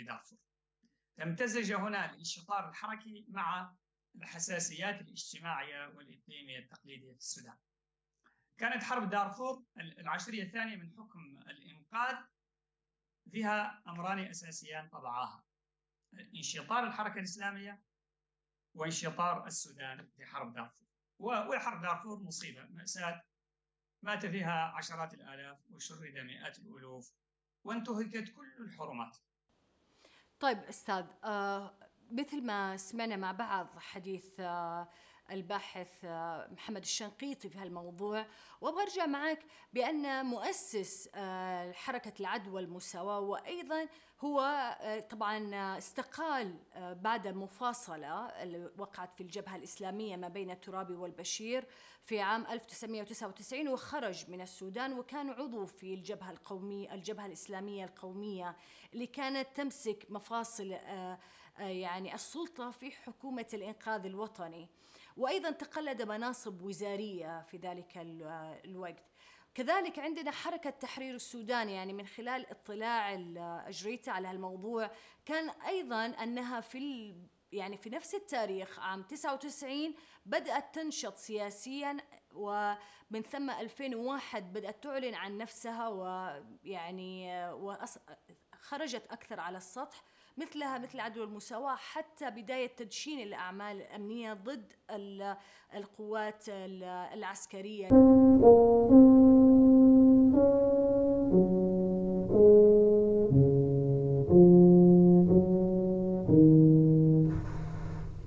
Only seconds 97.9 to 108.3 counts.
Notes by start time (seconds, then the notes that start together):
97.90 C4
98.42 A#3
98.88 C4
100.33 C#4
101.31 F#3
102.32 G#3
103.30 C#3
104.29 F3
105.28 F#3
106.28 D#3